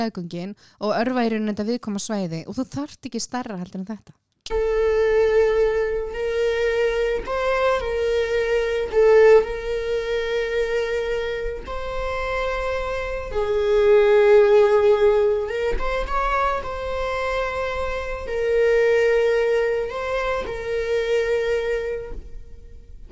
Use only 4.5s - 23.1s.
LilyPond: \new Staff \with { instrumentName = "viola" } { \time 4/4 \tempo 4 = 109 a'2. ais'4~ | ais'4 c''4 ais'2 | a'4 ais'2.~ | ais'4 c''2. |
gis'1 | ais'8 c''8 cis''4 c''2~ | c''4 ais'2. | c''4 ais'2. | }